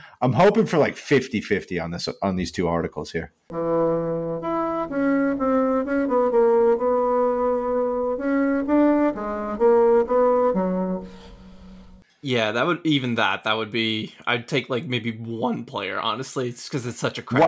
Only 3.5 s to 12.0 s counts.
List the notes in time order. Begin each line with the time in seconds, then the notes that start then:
3.50 E3
4.41 E4
4.89 C#4
5.38 C4
5.85 C#4
6.07 B3
6.31 A#3
6.77 B3
8.17 C#4
8.66 D4
9.14 G#3
9.58 A#3
10.06 B3
10.53 F#3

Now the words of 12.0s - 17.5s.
Yeah, that would even that. That would be. I'd take like maybe one player, honestly, because it's such a crap.